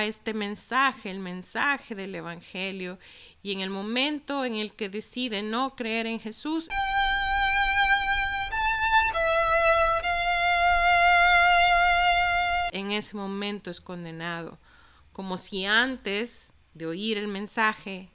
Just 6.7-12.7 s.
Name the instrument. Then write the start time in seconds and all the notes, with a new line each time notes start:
violin
6.70 G5
8.51 A5
9.13 E5
10.02 F5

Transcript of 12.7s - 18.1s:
en ese momento es condenado, como si antes de oír el mensaje